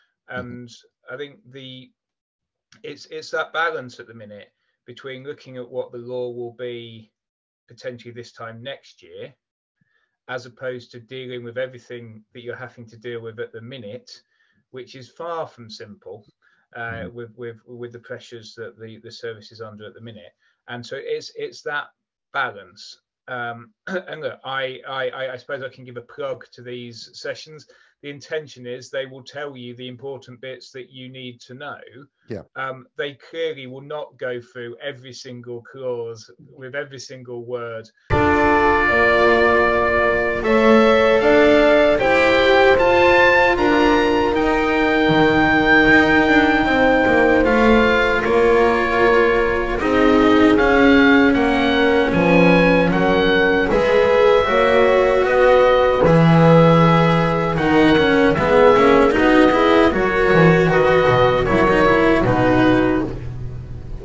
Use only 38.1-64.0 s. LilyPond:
<<
  \new Staff \with { instrumentName = "oboe" } { \time 4/4 \tempo 4 = 77 d''2. e''4 | f''4 g''4 a''4 ais''4 | g''1 | f''4 cis''2 dis''4 |
f''4 fis''4 gis''4 fis''4 | e''2 dis''4 e''4~ | e''4 fis''4 e''4 dis''4 | cis''4 dis''4 cis''4 b'4 | }
  \new Staff \with { instrumentName = "horn" } { \time 4/4 a'4 d''2 cis''4 | d''4 c''2 ais'4~ | ais'2. c''4~ | c''4 ais'2 gis'4~ |
gis'4 ais'4 b'4 ais'4 | b'4 cis''4 b'2~ | b'4 ais'4 gis'4 fis'8 gis'8 | ais'4 b'4 ais'4 fis'4 | }
  \new Staff \with { instrumentName = "cello" } { \time 4/4 f'2. a'4~ | a'4 g'4 f'2 | dis'1 | f'2. dis'4 |
cis'1 | gis'4 fis'2 gis'4~ | gis'4 dis'8 cis'8 b8 cis'8 dis'8 e'8 | fis'2 e'16 dis'16 e'8 dis'4 | }
  \new Staff \with { instrumentName = "double bass" } { \time 4/4 d'4 ais2 a4 | d'4 e'4 f'4 d'4 | dis'4 dis4 dis'8 d'8 c'8 ais8 | a4 ais2 c'4 |
cis'4 ais4 f4 fis4 | gis4 ais4 b4 e4~ | e4 dis4 gis8 ais8 b4 | fis8 e8 dis8 b,8 fis4 b,4 | }
>>